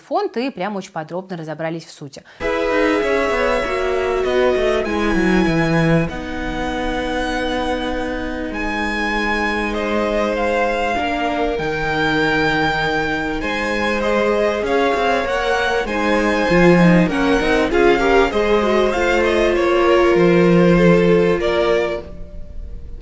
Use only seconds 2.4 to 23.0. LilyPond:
<<
  \new Staff \with { instrumentName = "violin" } { \time 4/4 \tempo 4 = 98 e''2. dis''4 | gis''2 fis''2~ | fis''2 gis''2 | dis''4 f''2 g''4~ |
g''2 gis''4 dis''4 | f''4 fis''4 gis''2 | fis''4 f''4 dis''4 f''8 dis''8 | cis''4 c''2 d''4 | }
  \new Staff \with { instrumentName = "violin" } { \time 4/4 b'4 cis''2 b'4~ | b'1~ | b'1 | c''2 ais'2~ |
ais'2 c''2 | cis''2 c''2 | ais'4 gis'8 ais'8 c''2~ | c''8 ais'4. a'4 ais'4 | }
  \new Staff \with { instrumentName = "viola" } { \time 4/4 gis'2 fis'2 | e'2 dis'2~ | dis'1~ | dis'2 d'4 dis'4~ |
dis'2. gis'4~ | gis'4 ais'4 dis'4 f'8 dis'8 | cis'8 dis'8 f'8 g'8 gis'8 fis'8 f'4~ | f'1 | }
  \new Staff \with { instrumentName = "cello" } { \time 4/4 e'8 dis'8 cis'8 b8 ais4 b8 a8 | gis8 fis8 e4 b2~ | b2 gis2~ | gis2 ais4 dis4~ |
dis2 gis2 | cis'8 c'8 ais4 gis4 f4 | ais8 c'8 cis'4 gis4 a4 | ais4 f2 ais4 | }
>>